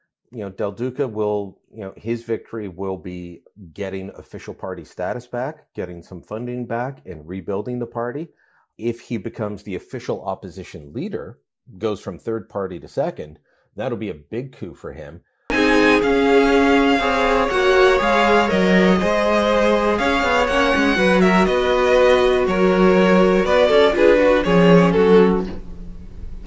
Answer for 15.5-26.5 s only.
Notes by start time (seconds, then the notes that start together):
15.50 C4 D#4 G#4 G#5
16.02 C#4 F5
16.99 C4 G#4 C#5
17.49 A#3 F#4 F#5
17.98 G#3 G#4 F5
18.47 F#3 A#4 D#5
18.99 G#3 G#4 C5
19.98 C#4 C#5 F5
20.23 B3
20.46 A#3 C#4 F#5
20.75 G#3
20.95 F#3 F#4 B4
21.20 A#4 E5
21.45 B3 B4 D#5
22.46 F#3 A#4 C#5
23.45 B3 B4 D5
23.68 C#4 A4
23.91 D4 F4 G#4 B4
24.16 F#4
24.43 F3 C#4 G#4 C#5
24.91 F#3 F#4 A4